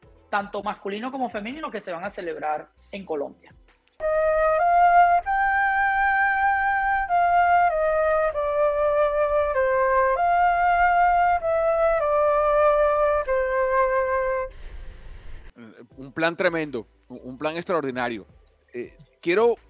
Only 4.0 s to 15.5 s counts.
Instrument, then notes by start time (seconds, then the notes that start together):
flute
4.00 D#5
4.58 F5
5.25 G5
7.08 F5
7.69 D#5
8.33 D5
9.54 C5
10.16 F5
11.41 E5
12.00 D5
13.26 C5